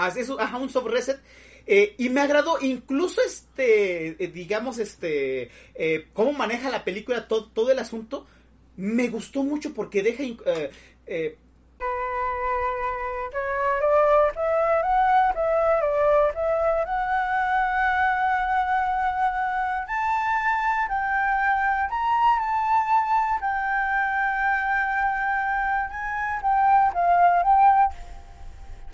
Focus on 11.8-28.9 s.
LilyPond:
\new Staff \with { instrumentName = "flute" } { \time 4/4 \tempo 4 = 119 b'2. cis''4 | d''4 e''4 fis''4 e''4 | d''4 e''4 fis''2~ | fis''1 |
a''2 g''2 | ais''4 a''2 g''4~ | g''1 | gis''4 g''4 f''4 g''4 | }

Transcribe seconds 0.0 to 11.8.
Así es, ajá, un soft reset. Eh, y me agradó incluso este, eh, digamos, este, eh, cómo maneja la película todo, todo el asunto. Me gustó mucho porque deja, eh,